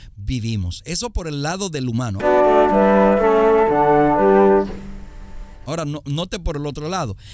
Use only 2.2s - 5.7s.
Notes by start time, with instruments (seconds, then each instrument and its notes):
2.20 cello B3, trombone D4, flute F#4 D5
2.45 cello A3
2.70 cello G3, flute B4 E5
3.17 cello A3, trombone C#4, flute A4
3.68 cello D3, trombone D4, flute F#5
4.15 cello G3, flute G4 B4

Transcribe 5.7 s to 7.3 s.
Ahora, no, note por el otro lado.